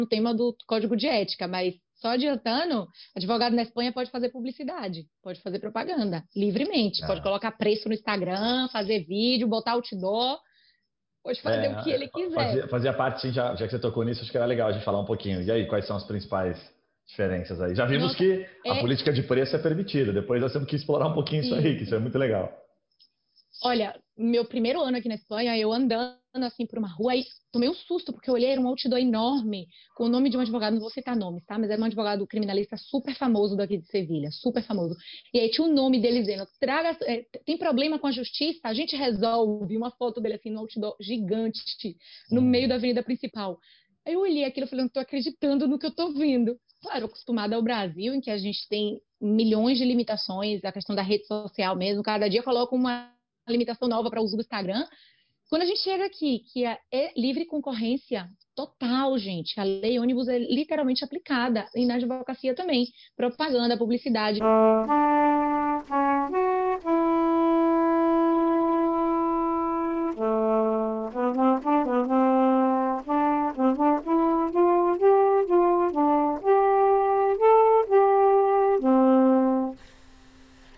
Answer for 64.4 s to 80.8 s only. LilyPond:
\new Staff \with { instrumentName = "saxophone" } { \time 4/4 \tempo 4 = 125 a4 d'2 cis'4 | fis'4 e'2.~ | e'1 | a2 b8 c'8 d'8 b8 |
c'2 d'4 c'8 d'8 | e'4 f'4 g'4 f'4 | d'4 g'2 a'4 | g'2 c'2 | }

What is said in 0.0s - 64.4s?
no tema do código de ética, mas só adiantando, advogado na Espanha pode fazer publicidade, pode fazer propaganda, livremente. Pode colocar preço no Instagram, fazer vídeo, botar outdoor Pode fazer é, o que ele quiser. Fazia, fazia parte, sim, já, já que você tocou nisso, acho que era legal a gente falar um pouquinho. E aí, quais são as principais diferenças aí? Já vimos Nossa, que é... a política de preço é permitida, depois nós temos que explorar um pouquinho isso aí, que isso é muito legal. Olha, meu primeiro ano aqui na Espanha, eu andando assim por uma rua e tomei um susto, porque eu olhei, era um outdoor enorme, com o nome de um advogado, não vou citar nomes, tá? Mas era um advogado criminalista super famoso daqui de Sevilha, super famoso. E aí tinha o nome dele dizendo, traga, é, tem problema com a justiça? A gente resolve. Uma foto dele assim, no outdoor gigante, no hum. meio da avenida principal. Aí eu olhei aquilo e falei, não tô acreditando no que eu tô vendo. Claro, acostumada ao Brasil, em que a gente tem milhões de limitações, a questão da rede social mesmo, cada dia coloca uma limitação nova para o uso do Instagram. Quando a gente chega aqui, que é, é livre concorrência total, gente, a lei ônibus é literalmente aplicada, e na advocacia também. Propaganda, publicidade,